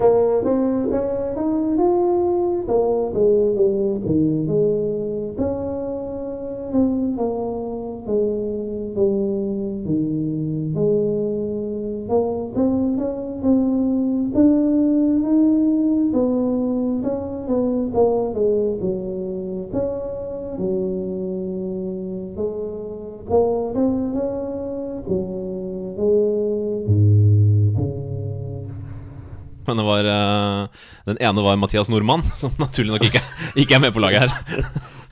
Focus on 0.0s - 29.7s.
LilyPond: \new Staff \with { instrumentName = "tuba" } { \time 4/4 \tempo 4 = 67 ais8 c'8 cis'8 dis'8 f'4 ais8 gis8 | g8 dis8 gis4 cis'4. c'8 | ais4 gis4 g4 dis4 | gis4. ais8 c'8 cis'8 c'4 |
d'4 dis'4 b4 cis'8 b8 | ais8 gis8 fis4 cis'4 fis4~ | fis4 gis4 ais8 c'8 cis'4 | fis4 gis4 gis,4 cis4 | }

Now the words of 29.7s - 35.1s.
Men det var uh, Den ene var Mathias Nordmann, som naturlig nok ikke, ikke er med på laget her.